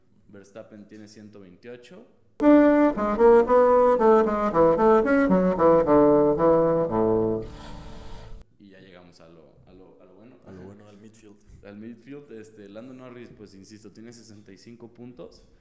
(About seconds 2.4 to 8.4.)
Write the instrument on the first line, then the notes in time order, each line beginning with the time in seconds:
bassoon
2.40 D4
2.96 G#3
3.17 A#3
3.46 B3
3.98 A3
4.25 G#3
4.52 E3
4.76 A3
5.03 C#4
5.28 F#3
5.57 E3
5.84 D3
6.36 E3
6.88 A2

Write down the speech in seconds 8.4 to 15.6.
y ya llegamos a lo, a lo, a lo bueno. A lo bueno al midfield. Al midfield, este, Lando Norris, pues insisto, tiene 65 puntos.